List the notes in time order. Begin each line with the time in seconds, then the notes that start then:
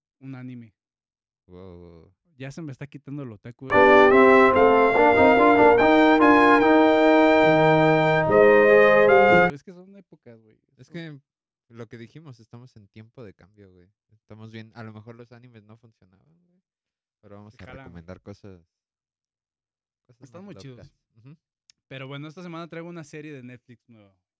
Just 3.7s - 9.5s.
3.70 B3 D4 G4 D5
4.10 C4 E5
4.53 A3 A4 F5
4.94 A#3 D4 A#4
5.15 C4 D#4
5.37 D4 F4
5.56 A#3 D4
5.77 D#4 G5
6.19 D4 F4 G#5
6.60 D#4 G5
7.43 D#3
8.27 G#3 C5 D#5
8.68 G#4
9.07 G3 F5
9.31 F3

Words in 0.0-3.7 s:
un anime. Wow. Ya se me está quitando el otaku.